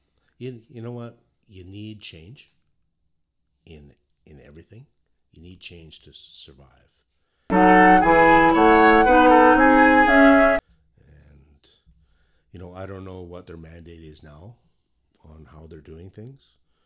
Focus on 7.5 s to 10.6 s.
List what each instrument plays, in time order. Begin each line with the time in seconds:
7.50 bassoon F#3, clarinet D#4, oboe A4, flute F#5
8.00 bassoon E3, clarinet E4, oboe G#4, flute G#5
8.54 bassoon A3, oboe C#5, flute F#5
9.05 bassoon B3, clarinet D#4, oboe B4
9.29 oboe A4
9.54 bassoon C4, oboe G#4, flute G#5
10.06 bassoon C#4, clarinet C#4, flute E5